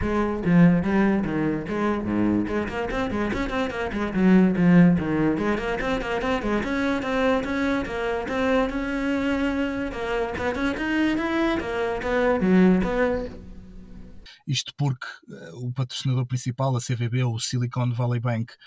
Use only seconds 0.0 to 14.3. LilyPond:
\new Staff \with { instrumentName = "cello" } { \time 4/4 \tempo 4 = 145 gis4 f4 g4 dis4 | gis4 gis,4 gis8 ais8 c'8 gis8 | cis'8 c'8 ais8 gis8 fis4 f4 | dis4 gis8 ais8 c'8 ais8 c'8 gis8 |
cis'4 c'4 cis'4 ais4 | c'4 cis'2. | ais4 b8 cis'8 dis'4 e'4 | ais4 b4 fis4 b4 | }